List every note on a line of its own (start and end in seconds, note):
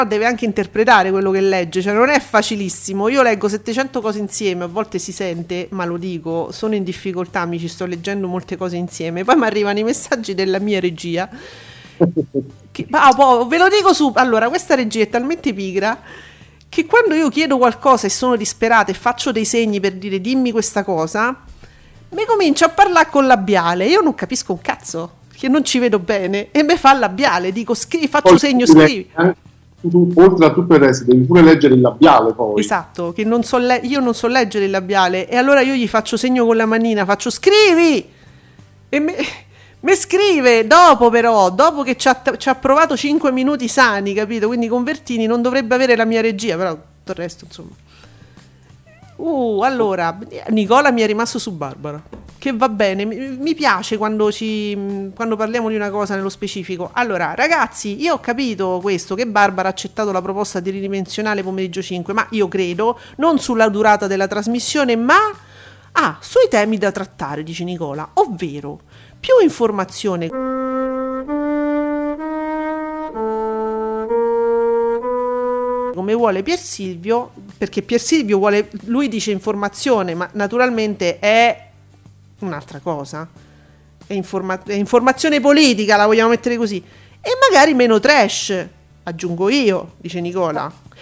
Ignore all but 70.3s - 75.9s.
70.30 71.24 C4
71.26 72.17 D4
72.17 73.11 D#4
73.13 74.07 A3
74.07 75.00 A#3
75.00 75.93 B3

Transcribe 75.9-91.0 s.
come vuole Pier Silvio, perché Pier Silvio vuole, lui dice informazione, ma naturalmente è un'altra cosa. È, informa- è informazione politica, la vogliamo mettere così. E magari meno trash, aggiungo io, dice Nicola.